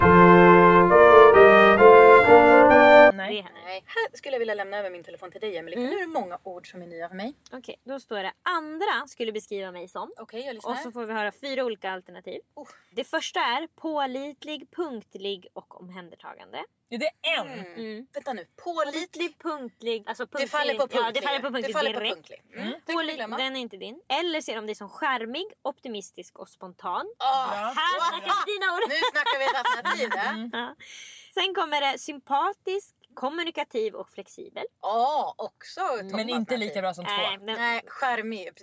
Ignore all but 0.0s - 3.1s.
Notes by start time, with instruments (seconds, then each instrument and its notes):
0.00 tuba F3, trombone F4, horn A4, trumpet C5
0.89 tuba A#3, horn A#4, trumpet D5
1.10 tuba A3
1.33 tuba G3, trombone G4, trumpet D#5
1.77 tuba A3, trombone F4, horn C5, trumpet F5
2.23 tuba A#3, trombone D4, horn A#4
2.49 horn C5
2.68 tuba B3, horn D5, trumpet G5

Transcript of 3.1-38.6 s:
Nej. Det händer. Nej, här skulle jag vilja lämna över min telefon till dig Emelie. För nu är det många ord som är nya för mig. Okej, då står det andra skulle beskriva mig som. Okej, jag lyssnar. Och så får vi höra fyra olika alternativ. Oh. Det första är pålitlig, punktlig och omhändertagande. Ja, det är en. Mm. Vänta nu. Pålitlig. Punktlig. Alltså punktlig. Det faller på punktlig. Ja, det faller på punktlig Det faller på direkt. punktlig. Mm. Glömma. den är inte din. Eller ser de dig som charmig, optimistisk och spontan. Ah, Här snackar vi dina ord. Nu snackar vi ett alternativ där. Ja. Sen kommer det sympatisk, kommunikativ och flexibel. Ja, också Men inte lika bra som Nej, två. den- Nej, charmig.